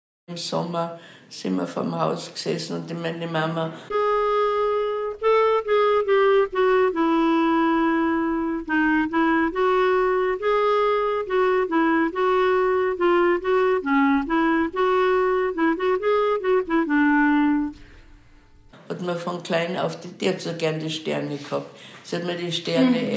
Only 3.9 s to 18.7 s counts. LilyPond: \new Staff \with { instrumentName = "clarinet" } { \time 4/4 \tempo 4 = 139 gis'2. a'4 | gis'4 g'4 fis'4 e'4~ | e'2. dis'4 | e'4 fis'2 gis'4~ |
gis'4 fis'4 e'4 fis'4~ | fis'4 f'4 fis'4 cis'4 | e'4 fis'2 e'8 fis'8 | gis'4 fis'8 e'8 d'2 | }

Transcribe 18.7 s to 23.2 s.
hat mir von klein auf, die, die hat so gern die Sterne gehabt. Sie hat mir die Sterne mhm.